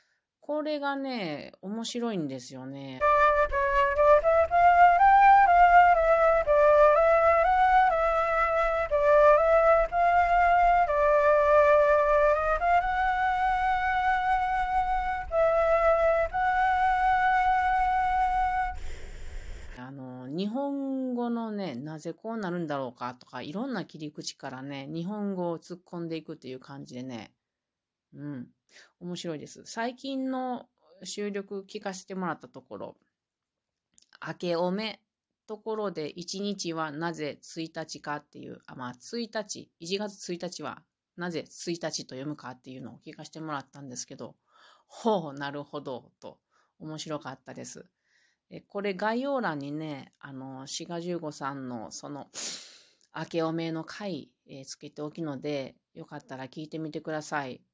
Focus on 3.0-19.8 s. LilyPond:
\new Staff \with { instrumentName = "flute" } { \time 4/4 \tempo 4 = 122 d''4 cis''4 d''8 e''8 f''4 | g''4 f''4 e''4 d''4 | e''4 fis''4 e''2 | d''4 e''4 f''2 |
d''2. dis''8 f''8 | fis''1~ | fis''4 e''2 fis''4~ | fis''1 | }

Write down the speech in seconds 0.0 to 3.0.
これがね、面白いんですよね。